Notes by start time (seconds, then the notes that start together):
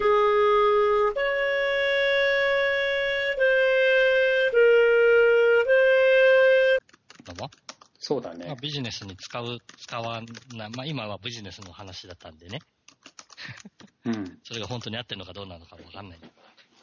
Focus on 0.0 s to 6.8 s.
0.00 G#4
1.15 C#5
3.37 C5
4.52 A#4
5.65 C5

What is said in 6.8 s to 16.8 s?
のも、そうだまあ、ね。ビジネスに使う、使わな、まあ今はビジネスの話だったんでね、うん。それが本当に合ってるのかどうなのかわかんない。